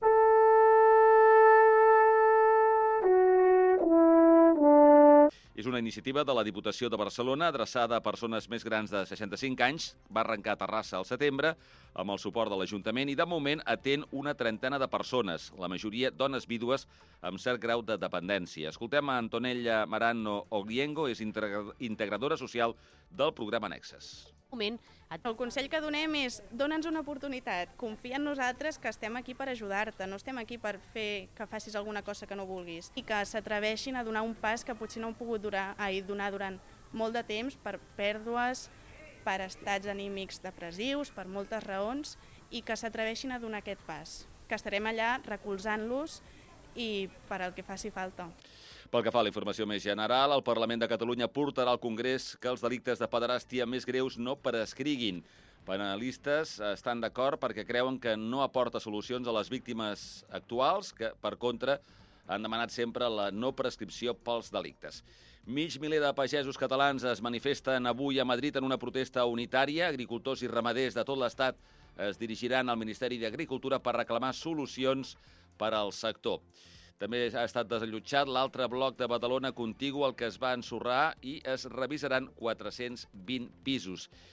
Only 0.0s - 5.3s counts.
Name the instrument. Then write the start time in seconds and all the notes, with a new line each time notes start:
horn
0.02 A4
3.02 F#4
3.81 E4
4.55 D4